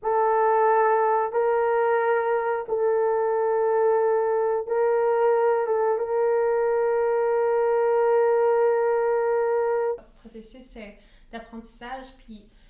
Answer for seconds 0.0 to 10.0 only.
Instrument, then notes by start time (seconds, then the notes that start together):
horn
0.02 A4
1.32 A#4
2.68 A4
4.67 A#4
5.66 A4
5.98 A#4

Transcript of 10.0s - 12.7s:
processus euh, d'apprentissage. Puis